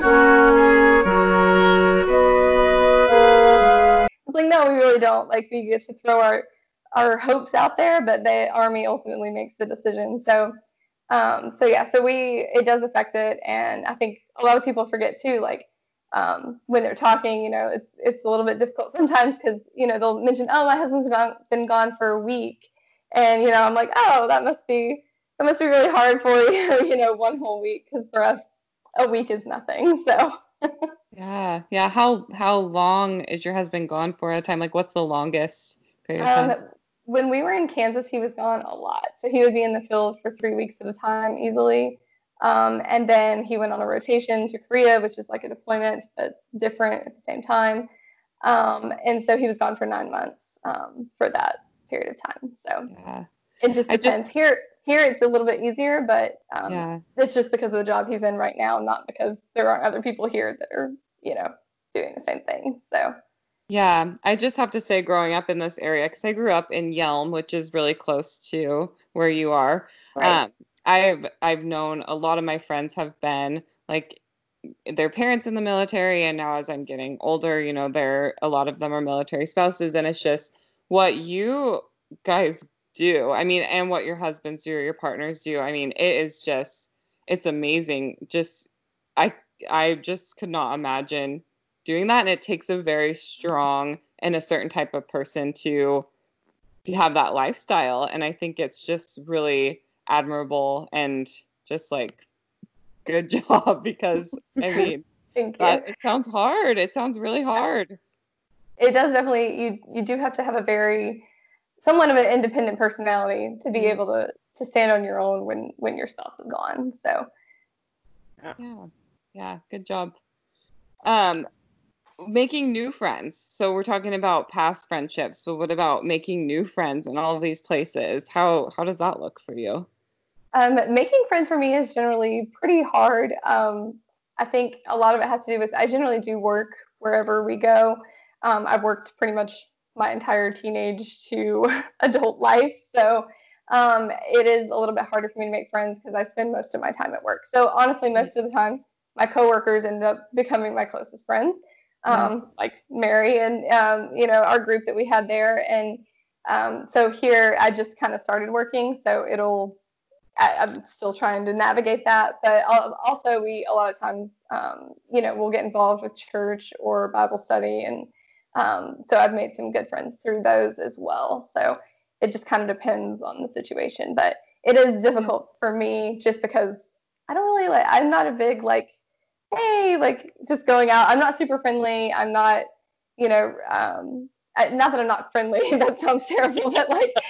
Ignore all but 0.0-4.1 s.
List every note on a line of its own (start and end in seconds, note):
0.00 1.04 A#3
0.00 1.03 C#4
0.00 0.51 F#4
0.00 2.05 C#5
0.54 1.04 G#4
1.04 2.06 F#3
1.04 3.08 F#4
1.04 2.06 A#4
2.06 3.08 B3
2.06 4.08 B4
2.06 3.07 D#5
3.07 3.59 A#3
3.07 4.08 G#4
3.07 4.08 F5
3.60 4.08 G#3